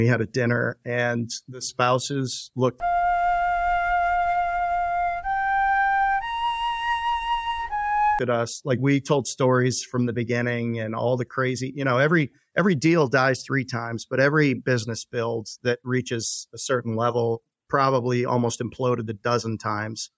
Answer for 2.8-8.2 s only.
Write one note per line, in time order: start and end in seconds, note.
2.80 5.22 F5
5.22 6.20 G5
6.20 7.68 A#5
7.69 8.19 G#5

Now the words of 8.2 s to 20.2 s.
at us like we told stories from the beginning and all the crazy, you know, every, every deal dies three times, but every business builds that reaches a certain level probably almost imploded a dozen times